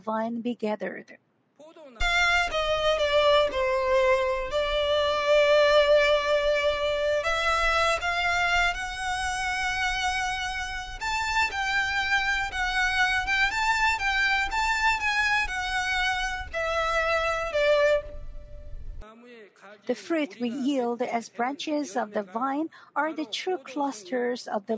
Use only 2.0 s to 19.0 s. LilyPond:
\new Staff \with { instrumentName = "violin" } { \time 4/4 \tempo 4 = 120 f''4 dis''4 d''4 c''4~ | c''4 d''2.~ | d''2~ d''8 e''4. | f''4. fis''2~ fis''8~ |
fis''2 a''4 g''4~ | g''4 fis''4. g''8 a''4 | g''4 a''4 gis''4 fis''4~ | fis''4 e''2 d''4 | }